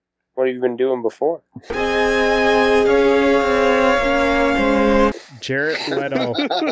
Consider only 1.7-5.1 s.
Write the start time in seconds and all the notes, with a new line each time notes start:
1.70 C4 G#4 D#5 G#5
2.85 C#4 C#5 F5
3.41 C4
3.97 A#3 C#4
4.55 G#3 C5